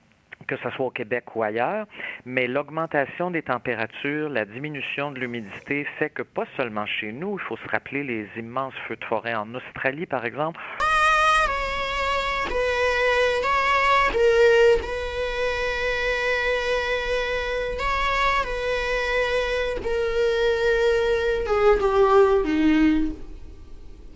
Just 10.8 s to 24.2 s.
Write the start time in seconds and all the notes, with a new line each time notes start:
10.80 D#5
11.46 C#5
12.50 B4
13.43 C#5
14.13 A#4
14.82 B4
17.79 C#5
18.43 B4
19.83 A#4
21.46 G#4
21.80 G4
22.44 D#4